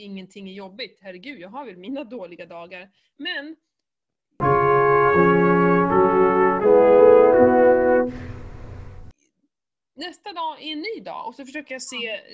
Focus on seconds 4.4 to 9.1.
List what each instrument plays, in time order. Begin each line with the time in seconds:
4.40 tuba C#3, trombone F4, horn G#4, trumpet C#5
5.13 tuba F3, trombone C#4
5.89 tuba F#3, horn F#4, trumpet A4
6.60 tuba G#3, trombone B3, horn E4, trumpet G#4
6.98 tuba A3
7.33 tuba B3, trumpet F#4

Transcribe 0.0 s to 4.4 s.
ingenting är jobbigt. Herregud, jag har väl mina dåliga dagar. Men